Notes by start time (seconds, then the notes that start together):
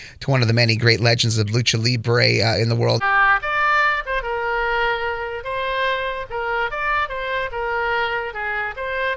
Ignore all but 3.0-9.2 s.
3.00 G4
3.41 D5
4.05 C5
4.22 A#4
5.44 C5
6.30 A#4
6.70 D5
7.09 C5
7.51 A#4
8.33 G#4
8.76 C5